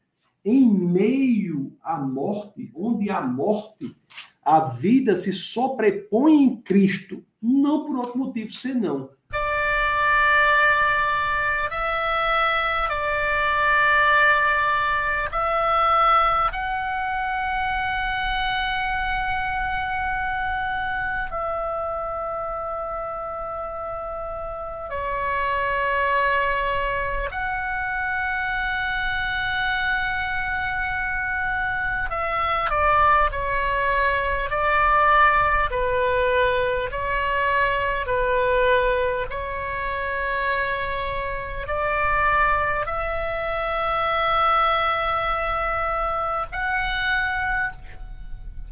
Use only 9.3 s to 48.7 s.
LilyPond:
\new Staff \with { instrumentName = "oboe" } { \time 4/4 \tempo 4 = 50 d''2 e''4 d''4~ | d''4 e''4 fis''2~ | fis''2 e''2~ | e''4 cis''2 fis''4~ |
fis''2. e''8 d''8 | cis''4 d''4 b'4 cis''4 | b'4 cis''2 d''4 | e''2. fis''4 | }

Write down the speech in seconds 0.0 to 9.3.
Em meio à morte, onde a morte, a vida se sobrepõe em Cristo, não por outro motivo senão